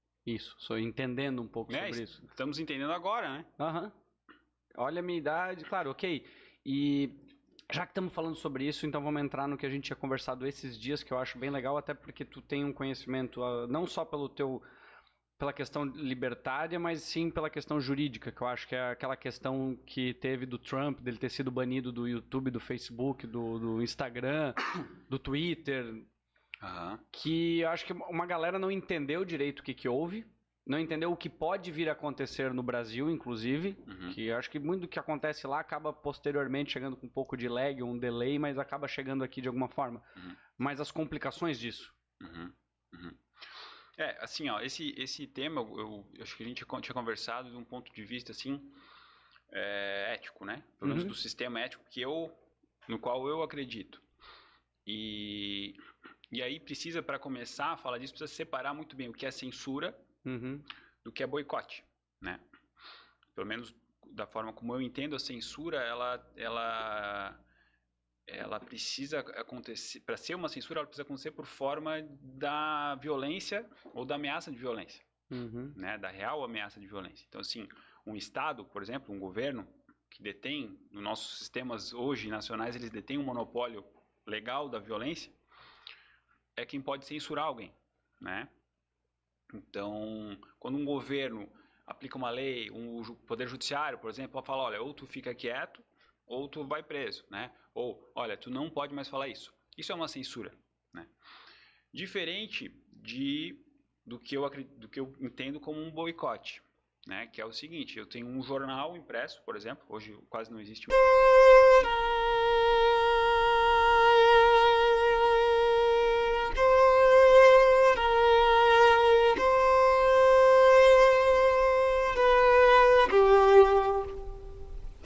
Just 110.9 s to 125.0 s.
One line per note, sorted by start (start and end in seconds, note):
110.90 111.83 C5
111.83 116.52 A#4
116.56 117.95 C5
117.95 119.36 A#4
119.38 122.15 C5
122.15 123.09 B4
123.10 124.04 G4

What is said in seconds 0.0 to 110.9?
Isso, sou entendendo um pouco é, sobre isso. Estamos entendendo agora, né? Aham. Uhum. Olha a minha idade, claro, ok. E já que estamos falando sobre isso, então vamos entrar no que a gente tinha conversado esses dias, que eu acho bem legal, até porque tu tem um conhecimento uh, não só pelo teu pela questão libertária, mas sim pela questão jurídica, que eu acho que é aquela questão que teve do Trump, dele ter sido banido do YouTube, do Facebook, do, do Instagram, do Twitter, Uhum. Que eu acho que uma galera não entendeu direito o que, que houve, não entendeu o que pode vir a acontecer no Brasil, inclusive. Uhum. Que acho que muito do que acontece lá acaba posteriormente chegando com um pouco de lag, um delay, mas acaba chegando aqui de alguma forma. Uhum. Mas as complicações disso. Uhum. uhum. É, assim, ó, esse, esse tema, eu, eu, acho que a gente tinha conversado de um ponto de vista, assim, é, ético, né? Pelo menos uhum. do sistema ético que eu, no qual eu acredito. E e aí precisa, para começar a falar disso, precisa separar muito bem o que é censura uhum. do que é boicote, né? Pelo menos da forma como eu entendo a censura, ela, ela, ela precisa acontecer, para ser uma censura, ela precisa acontecer por forma da violência ou da ameaça de violência, uhum. né? Da real ameaça de violência. Então, assim, um Estado, por exemplo, um governo que detém, nos nossos sistemas hoje nacionais, eles detêm um monopólio legal da violência, é quem pode censurar alguém, né? Então, quando um governo aplica uma lei, um poder judiciário, por exemplo, fala, olha, ou tu fica quieto, ou tu vai preso, né? Ou, olha, tu não pode mais falar isso. Isso é uma censura, né? Diferente de do que eu do que eu entendo como um boicote, né? Que é o seguinte, eu tenho um jornal impresso, por exemplo, hoje quase não existe